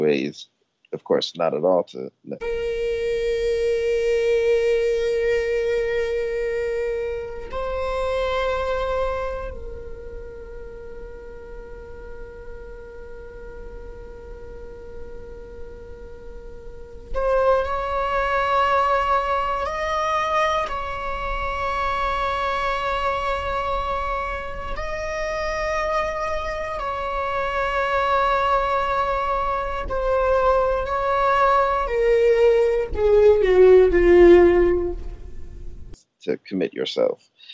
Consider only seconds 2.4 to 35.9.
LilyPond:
\new Staff \with { instrumentName = "viola" } { \time 4/4 \tempo 4 = 59 ais'1~ | ais'4 c''2 ais'4~ | ais'1~ | ais'2~ ais'8 c''8 cis''4~ |
cis''4 dis''4 cis''2~ | cis''2 dis''2 | cis''2. c''4 | cis''4 ais'4 gis'8 fis'8 f'4 | }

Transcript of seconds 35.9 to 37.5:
to commit yourself